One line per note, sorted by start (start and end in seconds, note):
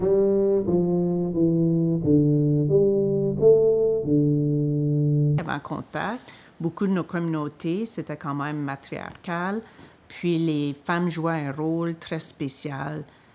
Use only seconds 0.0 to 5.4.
0.00 0.66 G3
0.66 1.33 F3
1.33 2.00 E3
2.04 2.68 D3
2.68 3.36 G3
3.40 4.04 A3
4.04 5.38 D3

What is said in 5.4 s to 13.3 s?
avant contact, beaucoup de nos communautés, c'était quand même matriarcal. Puis les femmes jouaient un rôle très spécial.